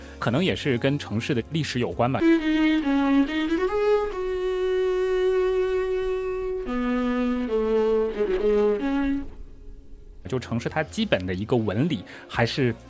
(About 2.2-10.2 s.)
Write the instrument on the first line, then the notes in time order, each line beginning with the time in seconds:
viola
2.20 E4
2.39 D#4
2.83 C#4
3.28 D#4
3.49 E4
3.58 F#4
3.68 G#4
4.12 F#4
6.66 B3
7.48 A3
8.15 G#3
8.27 F#3
8.39 G#3
8.79 C#4